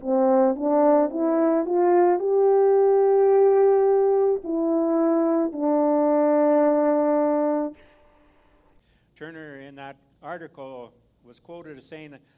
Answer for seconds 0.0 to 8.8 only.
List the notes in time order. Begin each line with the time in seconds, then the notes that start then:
0.00 C4
0.55 D4
1.10 E4
1.65 F4
2.19 G4
4.43 E4
5.52 D4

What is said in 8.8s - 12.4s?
Turner, in that article, was quoted as saying,